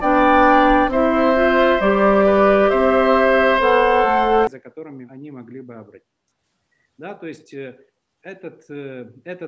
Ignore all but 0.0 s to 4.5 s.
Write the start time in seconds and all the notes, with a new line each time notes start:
0.00 B3 D4 D5 G5
0.87 C4 E4 C5 E5
1.34 F4
1.80 G3 G4 D5
2.25 B4
2.69 C4 C5 E5
3.59 B3 A4 F#5
4.03 A3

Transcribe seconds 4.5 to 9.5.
за которыми они могли бы обратиться. Да, то есть э, этот, э, эта